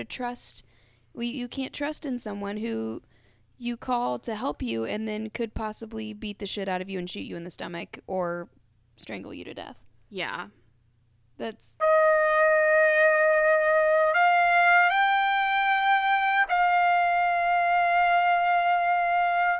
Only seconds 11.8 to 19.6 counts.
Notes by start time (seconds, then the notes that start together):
11.80 D#5
14.14 F5
14.90 G5
16.48 F5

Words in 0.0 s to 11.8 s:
trust. We you can't trust in someone who you call to help you and then could possibly beat the shit out of you and shoot you in the stomach or strangle you to death. yeah That's